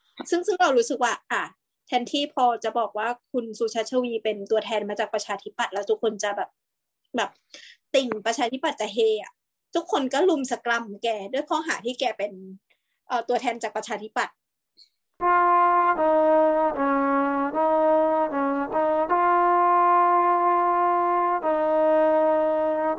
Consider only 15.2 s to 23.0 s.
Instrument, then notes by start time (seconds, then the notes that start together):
trombone
15.20 F4
15.96 D#4
16.75 C#4
17.53 D#4
18.30 C#4
18.72 D#4
19.09 F4
21.42 D#4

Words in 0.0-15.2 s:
ซึ่งซึ่งเรารู้สึกว่า อะแทนที่พอจะบอกว่าคุณสุชัชวีร์เป็นตัวแทนมาจากประชาธิปัตย์แล้วทุกคนจะแบบแบบติ่งประชาธิปัตย์จะเฮอะทุกคนก็ลุมสกรัมแกด้วยข้อหาที่แกเป็นเอ่อตัวแทนจากประชาธิปัตย์